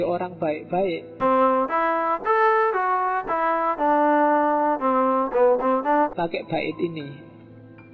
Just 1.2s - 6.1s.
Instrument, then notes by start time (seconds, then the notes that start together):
trombone
1.20 C4
1.69 E4
2.25 A4
2.73 F#4
3.28 E4
3.77 D4
4.79 C4
5.32 B3
5.61 C4
5.83 D4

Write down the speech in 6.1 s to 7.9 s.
Pakai bait ini.